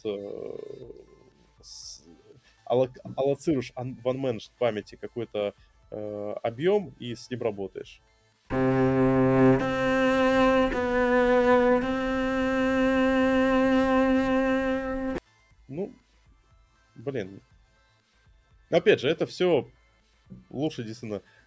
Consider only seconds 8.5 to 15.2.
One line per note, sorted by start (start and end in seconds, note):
8.51 9.60 C3
9.60 10.71 C4
10.72 11.81 B3
11.81 15.15 C4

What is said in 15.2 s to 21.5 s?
Ну, блин. Опять же, это все действительно.